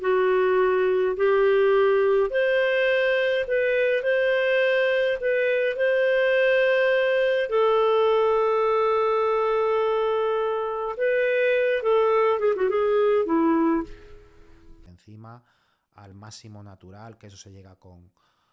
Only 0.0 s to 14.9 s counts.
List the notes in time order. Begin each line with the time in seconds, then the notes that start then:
0.00 F#4
1.16 G4
2.29 C5
3.47 B4
4.02 C5
5.20 B4
5.76 C5
7.49 A4
10.96 B4
11.82 A4
12.39 G#4
12.55 F#4
12.69 G#4
13.25 E4